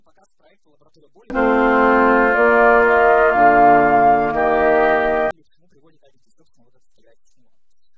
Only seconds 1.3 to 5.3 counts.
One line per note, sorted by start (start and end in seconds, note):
1.30 2.35 A3
1.30 2.30 C4
1.30 4.33 F4
1.30 2.34 C5
2.32 5.31 A#3
2.32 3.34 A#3
2.32 2.84 D5
2.85 3.31 D#5
3.31 4.32 D3
3.31 4.31 F5
4.32 5.31 D#3
4.32 5.31 G4
4.32 5.31 D#5